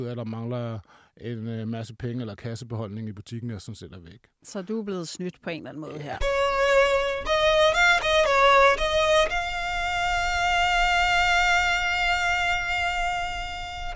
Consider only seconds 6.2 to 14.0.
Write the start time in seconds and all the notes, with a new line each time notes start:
6.21 C#5
7.26 D#5
7.74 F5
8.02 D#5
8.25 C#5
8.77 D#5
9.29 F5